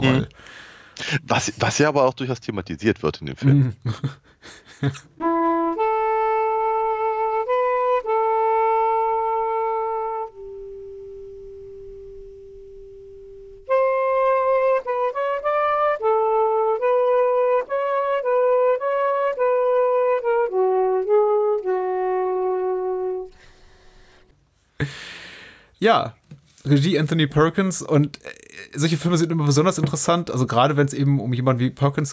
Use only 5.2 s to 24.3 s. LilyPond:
\new Staff \with { instrumentName = "saxophone" } { \time 4/4 \tempo 4 = 106 e'4 a'2. | b'4 a'2.~ | a'4 g'2.~ | g'2. c''4~ |
c''4 b'8 cis''8 d''4 a'4~ | a'8 b'4. cis''4 b'4 | cis''4 b'4. ais'8 fis'4 | gis'4 fis'2. | }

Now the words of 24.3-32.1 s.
Ja, Regie Anthony Perkins und äh, solche Filme sind immer besonders interessant, also gerade wenn es eben um jemanden wie Perkins